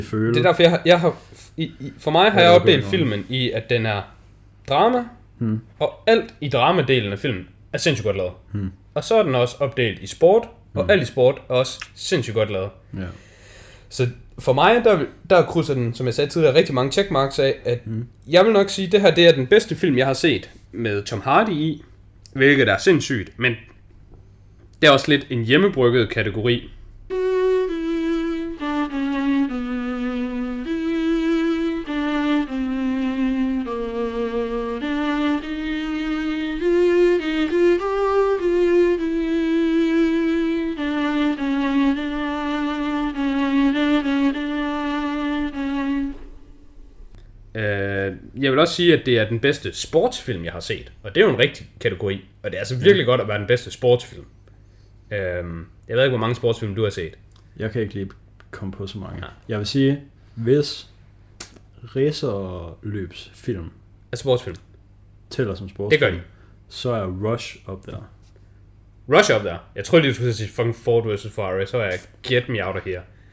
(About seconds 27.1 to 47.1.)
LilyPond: \new Staff \with { instrumentName = "viola" } { \time 4/4 \tempo 4 = 101 fis'4 e'4. d'8 cis'4 | b2 e'2 | d'4 c'2 ais4~ | ais4 d'4 dis'2 |
f'4 dis'8 f'8 g'4 f'4 | e'2. d'4 | cis'4 d'2 cis'4 | d'8 cis'8 d'2 cis'4 | }